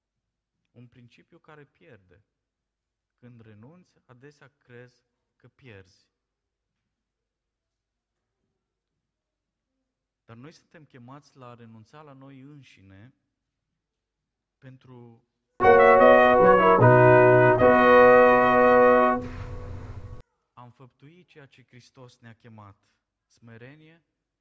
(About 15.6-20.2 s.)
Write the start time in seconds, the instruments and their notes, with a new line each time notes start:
15.60 tuba A#3, trombone F#4, horn C#5, trumpet F#5
15.78 trumpet E5
15.99 tuba B3, trumpet D#5
16.22 horn B4
16.40 tuba F#3, trumpet C#5
16.58 trombone E4, horn A#4
16.79 tuba B2, trombone D#4, horn F#4, trumpet B4
17.57 tuba B3, trombone F#4, horn B4, trumpet D#5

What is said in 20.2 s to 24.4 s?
a înfăptui ceea ce Hristos ne-a chemat. Smerenie,